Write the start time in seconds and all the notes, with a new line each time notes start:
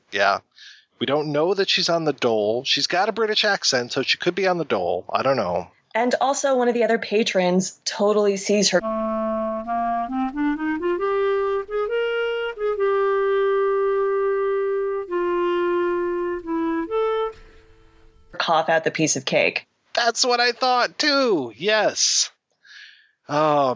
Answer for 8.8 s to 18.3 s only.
8.80 A3
9.64 A#3
10.08 C4
10.33 D4
10.55 D#4
10.79 F4
10.98 G4
11.68 G#4
11.88 A#4
12.56 G#4
12.77 G4
15.08 F4
16.42 E4
16.87 A4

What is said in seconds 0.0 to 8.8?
Yeah. We don't know that she's on the dole. She's got a British accent, so she could be on the dole. I don't know. And also, one of the other patrons totally sees her